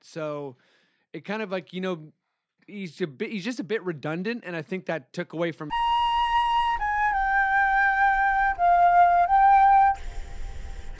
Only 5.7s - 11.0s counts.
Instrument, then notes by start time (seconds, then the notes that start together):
flute
5.70 A#5
6.78 G#5
7.13 G5
8.57 F5
9.26 G5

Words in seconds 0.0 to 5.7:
So it kind of like you know he's a bit he's just a bit redundant, and I think that took away from